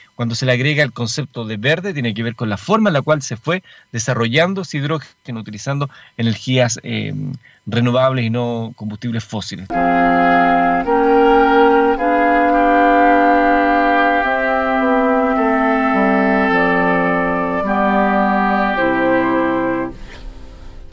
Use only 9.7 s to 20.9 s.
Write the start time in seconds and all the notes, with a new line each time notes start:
9.70 F3 C4 G#4 F5
10.84 A#3 C#4 A#4 G5
11.96 B3 D4 G#4 F5
12.52 G4
14.23 C4 E5
14.78 B3
15.36 A3 A4
15.93 G3
16.49 F3 D5
17.62 G3 B3 G4
18.75 C3 E4 C5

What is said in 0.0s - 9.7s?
Cuando se le agrega el concepto de verde, tiene que ver con la forma en la cual se fue desarrollando ese hidrógeno utilizando energías eh, renovables y no combustibles fósiles.